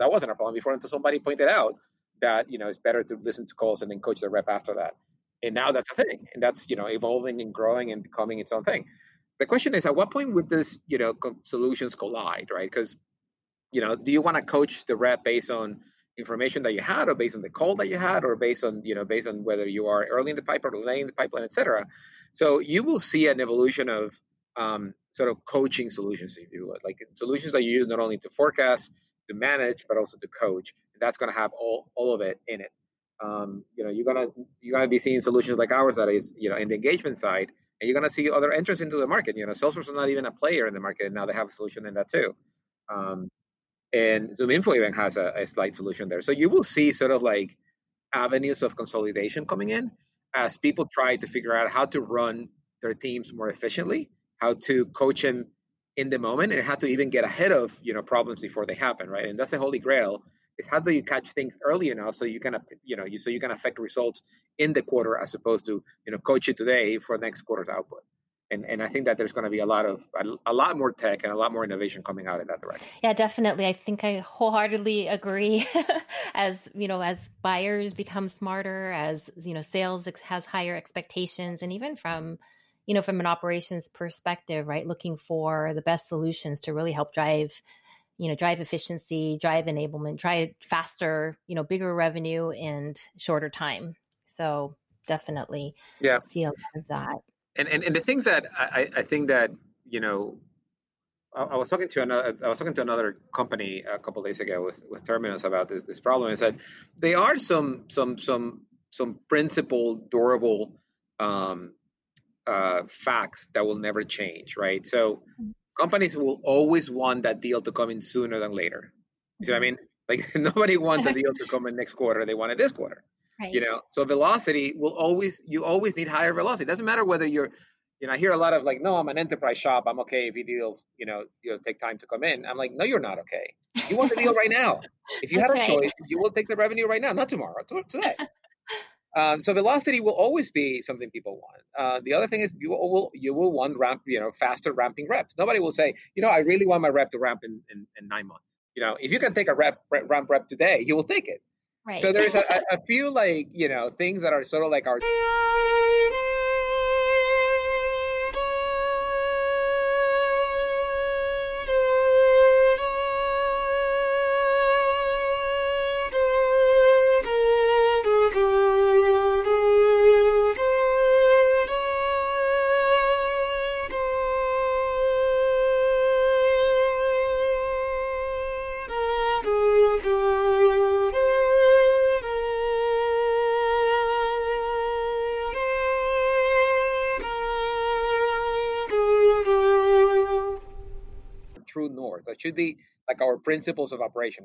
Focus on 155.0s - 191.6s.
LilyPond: \new Staff \with { instrumentName = "violin" } { \time 4/4 \tempo 4 = 54 ais'4 c''2 cis''4~ | cis''2 c''4 cis''4~ | cis''2 c''4 ais'8. gis'16 | g'4 gis'4 c''4 cis''4~ |
cis''4 c''2.~ | c''4. ais'8 gis'8 g'4 c''8~ | c''8 ais'2. c''8~ | c''4 ais'4. gis'8 g'4 | }